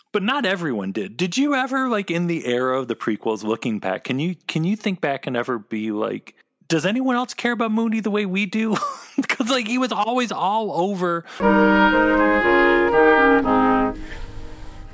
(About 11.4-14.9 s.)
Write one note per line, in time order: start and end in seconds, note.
11.40 11.90 G3
11.40 12.40 D#4
11.40 12.17 A#4
11.40 11.91 A#4
11.91 12.42 G#3
11.91 12.42 C5
12.18 12.91 G#4
12.40 12.91 C#3
12.40 12.90 F4
12.40 13.43 A#4
12.91 13.41 D#3
12.91 13.17 D#4
12.91 13.42 G4
13.17 13.41 C#4
13.41 13.93 G#2
13.41 13.91 C4
13.41 13.93 D#4
13.41 13.94 G#4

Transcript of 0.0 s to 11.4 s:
but not everyone did. Did you ever like in the era of the prequels looking back, can you can you think back and ever be like does anyone else care about Mundi the way we do? Because like he was always all over